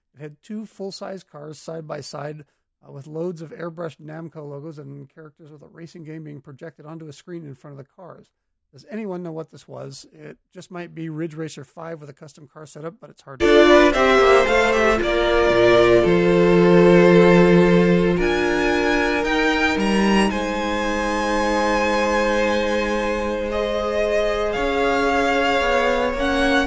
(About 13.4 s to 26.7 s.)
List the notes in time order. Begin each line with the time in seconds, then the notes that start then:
13.40 D4 F4 A4 D5
13.69 B4
13.92 C4 G4 C5 E5
14.18 A#3
14.46 A3 A4 F5
14.72 G4 E5
14.96 A#3 F4
15.02 A#4 D5
15.50 A#2
16.01 F3 A4 C5
18.16 D4 A#4 G#5
19.23 D#4 G5
19.77 G3 A#5
20.30 G#3 C5 G#5
23.50 G#4 D#5
24.52 C#4 C#5 F5
25.60 B3
26.13 A#3 C#4 F#5